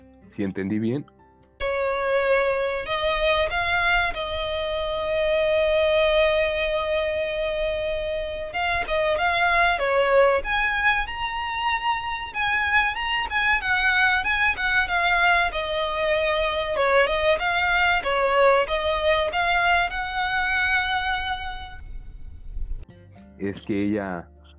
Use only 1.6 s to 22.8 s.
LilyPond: \new Staff \with { instrumentName = "violin" } { \time 4/4 \tempo 4 = 95 cis''2 dis''4 f''4 | dis''1~ | dis''2. f''8 dis''8 | f''4 cis''4 gis''4 ais''4~ |
ais''4 gis''4 ais''8 gis''8 fis''4 | gis''8 fis''8 f''4 dis''2 | cis''8 dis''8 f''4 cis''4 dis''4 | f''4 fis''2. | }